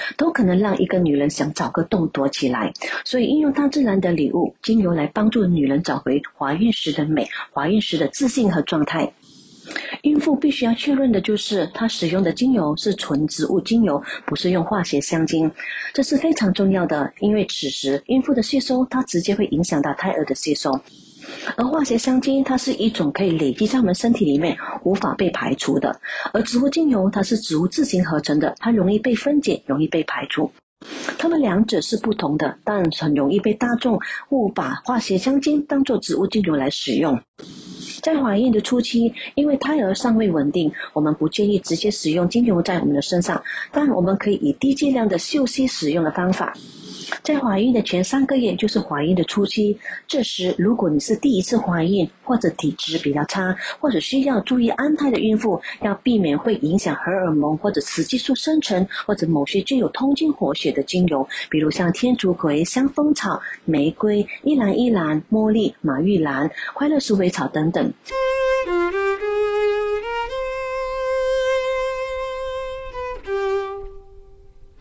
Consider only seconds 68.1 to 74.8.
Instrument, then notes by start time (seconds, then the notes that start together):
violin
68.10 C5
68.66 F4
68.91 G4
69.19 G#4
70.01 A#4
70.29 C5
72.92 B4
73.25 G4